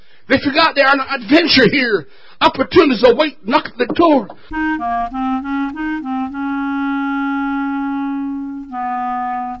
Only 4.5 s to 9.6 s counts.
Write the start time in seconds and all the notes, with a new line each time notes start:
4.51 D#4
4.78 A#3
5.11 C4
5.41 C#4
5.73 D#4
6.01 C4
6.29 C#4
8.69 B3